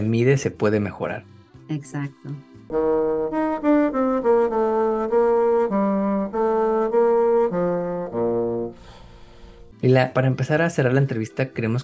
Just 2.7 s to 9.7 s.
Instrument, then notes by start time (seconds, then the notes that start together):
bassoon
2.70 D#3
3.30 D#4
3.62 D4
3.92 C4
4.23 A#3
4.49 A3
5.09 A#3
5.69 G3
6.32 A3
6.90 A#3
7.50 F3
8.11 A#2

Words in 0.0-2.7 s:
mide se puede mejorar. Exacto.